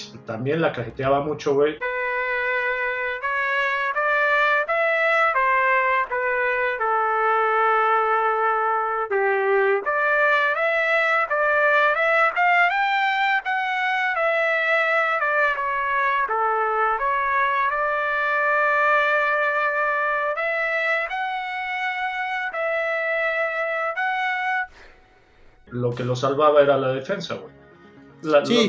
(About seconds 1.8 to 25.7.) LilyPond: \new Staff \with { instrumentName = "trumpet" } { \time 4/4 \tempo 4 = 84 b'2 cis''4 d''4 | e''4 c''4 b'4 a'4~ | a'2~ a'16 g'4 d''8.~ | d''16 e''4 d''4 e''8 f''8 g''8.~ |
g''16 fis''4 e''4. d''8 cis''8.~ | cis''16 a'4 cis''4 d''4.~ d''16~ | d''2 e''4 fis''4~ | fis''4 e''2 fis''4 | }